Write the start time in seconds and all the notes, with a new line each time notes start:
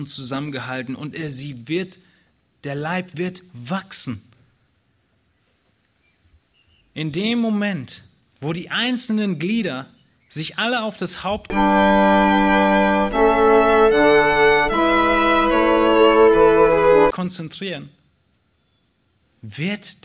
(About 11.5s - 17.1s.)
11.50 G3 D4 B4 G5
13.09 A3 C#4 E5
13.15 A4
13.90 D3 D4 F#5
14.69 G#3 E4 B4 E5
15.50 A3 C#5
15.94 A4
16.32 E3 B4
16.71 G#4
16.90 D4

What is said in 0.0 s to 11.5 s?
und zusammengehalten und er, sie wird, der Leib wird wachsen. In dem Moment, wo die einzelnen Glieder sich alle auf das Haupt